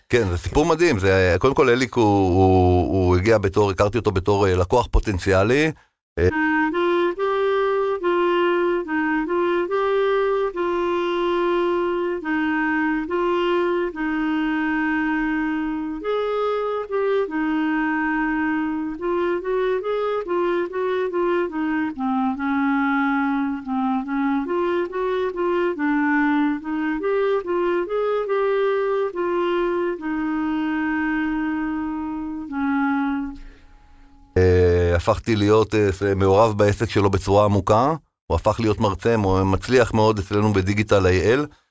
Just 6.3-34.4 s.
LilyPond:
\new Staff \with { instrumentName = "clarinet" } { \time 4/4 \tempo 4 = 71 dis'8 f'8 g'4 f'4 dis'8 f'8 | g'4 f'2 dis'4 | f'4 dis'2~ dis'8 gis'8~ | gis'8 g'8 dis'2 f'8 fis'8 |
gis'8 f'8 fis'8 f'8 dis'8 c'8 cis'4~ | cis'8 c'8 cis'8 f'8 fis'8 f'8 d'4 | dis'8 g'8 f'8 gis'8 g'4 f'4 | dis'2. cis'4 | }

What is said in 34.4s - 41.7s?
הפכתי להיות מעורב בעסק שלו בצורה עמוקה, הוא הפך להיות מרצה מצליח מאוד אצלנו בדיגיטל איי-אל.